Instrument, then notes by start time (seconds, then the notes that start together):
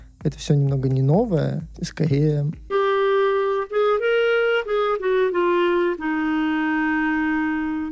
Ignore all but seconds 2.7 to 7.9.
clarinet
2.70 G4
3.70 G#4
3.99 A#4
4.65 G#4
4.99 F#4
5.31 F4
5.98 D#4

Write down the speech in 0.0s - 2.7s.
это все немного не новое, скорее